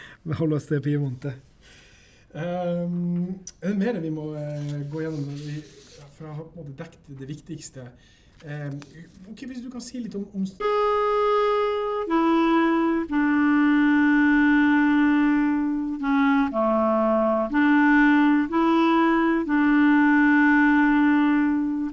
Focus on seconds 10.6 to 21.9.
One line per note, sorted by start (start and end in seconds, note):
10.60 12.07 G#4
12.07 13.05 E4
13.09 16.00 D4
16.00 16.49 C#4
16.51 17.49 A3
17.50 18.48 D4
18.48 19.45 E4
19.45 21.91 D4